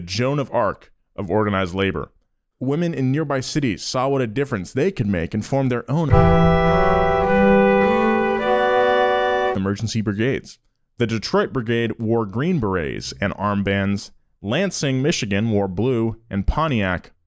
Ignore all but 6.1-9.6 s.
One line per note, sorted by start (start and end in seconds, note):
6.10 6.68 E3
6.10 8.40 G4
6.10 9.55 B4
6.10 7.26 E5
6.68 7.25 F#3
7.25 7.83 G3
7.25 8.38 B4
7.84 8.40 A3
8.38 9.55 B3
8.38 9.55 F#4
8.38 9.54 D5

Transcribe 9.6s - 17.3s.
emergency brigades. The Detroit Brigade wore green berets and armbands, Lansing, Michigan wore blue, and Pontiac